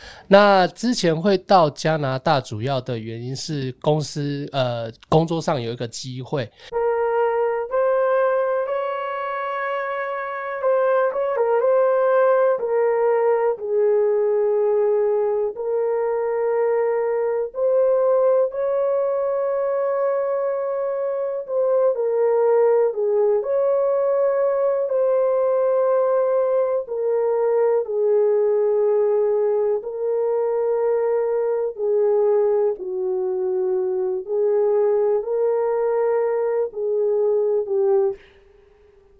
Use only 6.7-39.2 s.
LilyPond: \new Staff \with { instrumentName = "horn" } { \time 4/4 \tempo 4 = 61 ais'4 c''4 cis''2 | c''8 cis''16 ais'16 c''4 ais'4 gis'4~ | gis'4 ais'2 c''4 | cis''2. c''8 ais'8~ |
ais'8 gis'8 cis''4. c''4.~ | c''8 ais'4 gis'2 ais'8~ | ais'4. gis'4 fis'4. | gis'4 ais'4. gis'4 g'8 | }